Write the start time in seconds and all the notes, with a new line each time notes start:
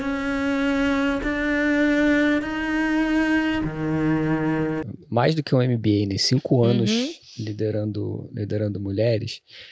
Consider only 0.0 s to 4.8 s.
0.00 C#4
1.23 D4
2.42 D#4
3.63 D#3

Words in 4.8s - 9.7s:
Mais do que um MBA, né? Cinco anos. Uhum liderando, liderando mulheres.